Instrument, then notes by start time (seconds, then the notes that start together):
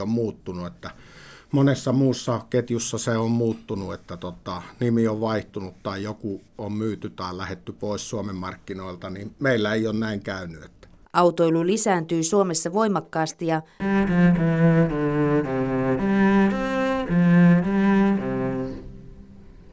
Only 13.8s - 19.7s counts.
cello
13.80 G3
14.08 F3
14.37 E3
14.90 D3
15.44 C3
15.98 G3
16.51 C4
17.09 F3
17.63 G3
18.18 C3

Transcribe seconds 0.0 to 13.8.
ole muuttunut. Että monessa muussa ketjussa se on muuttunut, että tota, nimi on vaihtunut tai joku on myyty tai lähetty pois Suomen markkinoilta, niin meillä ei ole näin käynyt. Että. Autoilu lisääntyi Suomessa voimakkaasti ja